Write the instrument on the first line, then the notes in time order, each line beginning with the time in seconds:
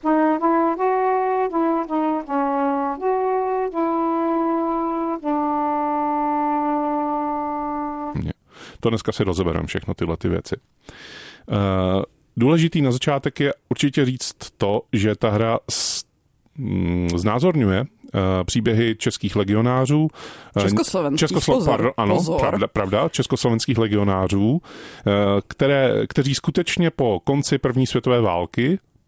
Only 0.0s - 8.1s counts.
saxophone
0.03 D#4
0.39 E4
0.76 F#4
1.48 E4
1.86 D#4
2.24 C#4
2.97 F#4
3.69 E4
5.19 D4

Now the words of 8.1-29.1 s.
mě. To dneska si rozebereme všechno tyhle ty věci. Uh, důležitý na začátek je určitě říct to, že ta hra mm, znázorňuje příběhy českých legionářů. Eh, Československých, Českoslo- pozor, pardon, ano, pozor. Pravda, pravda, československých legionářů, eh, které, kteří skutečně po konci první světové války